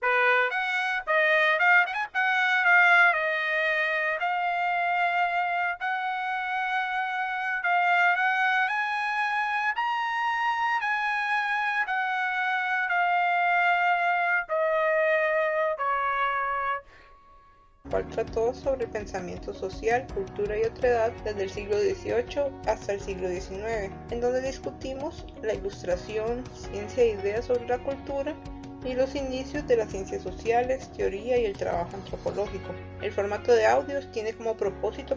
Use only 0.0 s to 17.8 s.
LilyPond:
\new Staff \with { instrumentName = "trumpet" } { \time 4/4 \tempo 4 = 114 b'4 fis''4 dis''4 f''8 fis''16 gis''16 | fis''4 f''4 dis''2 | f''2. fis''4~ | fis''2~ fis''8 f''4 fis''8~ |
fis''8 gis''2 ais''4.~ | ais''8 gis''2 fis''4.~ | fis''8 f''2. dis''8~ | dis''2 cis''2 | }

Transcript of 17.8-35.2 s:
cual trató sobre el pensamiento social, cultura y otredad desde el siglo XVIII hasta el siglo XIX, en donde discutimos la ilustración, ciencia e ideas sobre la cultura, y los inicios de las ciencias sociales, teoría y el trabajo antropológico. El formato de audios tiene como propósito